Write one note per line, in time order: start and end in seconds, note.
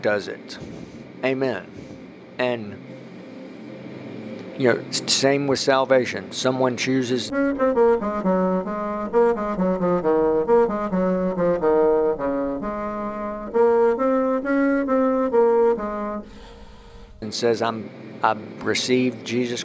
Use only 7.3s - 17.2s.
7.30 7.53 C#4
7.58 7.74 C4
7.74 7.97 A#3
8.00 8.23 G#3
8.23 8.64 F#3
8.64 9.09 G#3
9.12 9.34 A#3
9.35 9.56 G#3
9.56 9.79 F#3
9.79 10.02 F3
10.02 10.46 D#3
10.46 10.67 A#3
10.67 10.90 G#3
10.90 11.35 F#3
11.36 11.59 F3
11.60 12.16 D#3
12.17 12.60 C#3
12.60 13.51 G#3
13.53 13.96 A#3
13.96 14.42 C4
14.43 14.86 C#4
14.86 15.31 C4
15.31 15.76 A#3
15.76 16.22 G#3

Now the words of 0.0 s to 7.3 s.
does it. Amen. And you know, same with salvation. Someone chooses